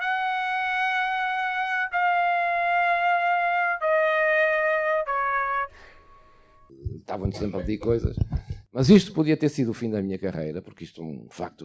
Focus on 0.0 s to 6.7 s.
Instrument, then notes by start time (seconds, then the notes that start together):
trumpet
0.00 F#5
1.91 F5
3.80 D#5
5.06 C#5